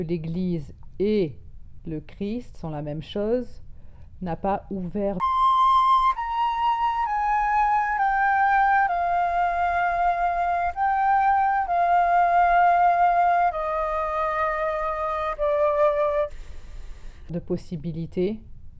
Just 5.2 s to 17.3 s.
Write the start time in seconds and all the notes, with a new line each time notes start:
5.20 C6
6.15 A#5
7.05 G#5
7.98 G5
8.88 F5
10.74 G5
11.67 F5
13.51 D#5
15.37 D5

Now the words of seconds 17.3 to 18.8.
de possibilités